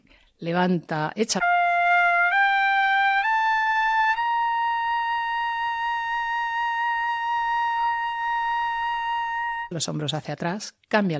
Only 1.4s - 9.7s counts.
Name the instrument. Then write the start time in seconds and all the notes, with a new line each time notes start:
trumpet
1.40 F5
2.31 G5
3.23 A5
4.15 A#5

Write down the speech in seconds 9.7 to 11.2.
los hombros hacia atrás, cambia